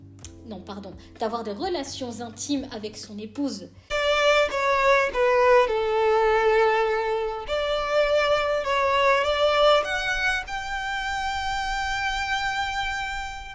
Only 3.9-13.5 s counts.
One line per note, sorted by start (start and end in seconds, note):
3.90 4.48 D5
4.50 5.10 C#5
5.13 5.67 B4
5.67 7.45 A4
7.47 8.64 D5
8.64 9.23 C#5
9.24 9.83 D5
9.84 10.43 F#5
10.47 13.55 G5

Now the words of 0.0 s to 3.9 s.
non, pardon, d'avoir des relations intimes avec son épouse